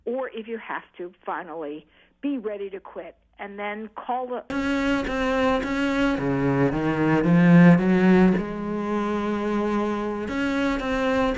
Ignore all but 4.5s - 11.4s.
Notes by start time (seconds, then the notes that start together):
4.50 C#4
5.07 C4
5.63 C#4
6.18 C#3
6.72 D#3
7.24 F3
7.78 F#3
8.37 G#3
10.28 C#4
10.79 C4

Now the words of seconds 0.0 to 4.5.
or if you have to, finally be ready to quit, and then call.